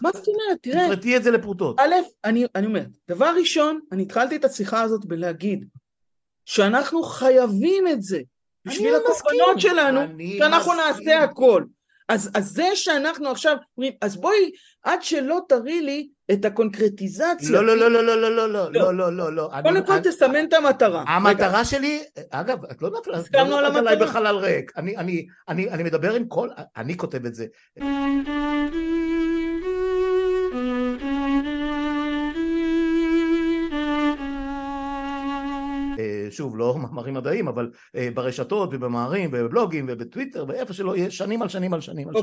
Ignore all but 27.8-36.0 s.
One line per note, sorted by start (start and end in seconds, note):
27.80 28.23 C#4
28.26 28.71 D4
28.72 29.61 E4
29.61 30.51 F#4
30.51 30.97 B3
31.00 31.43 C#4
31.43 32.34 D4
32.34 33.70 E4
33.70 34.16 D4
34.16 35.97 C#4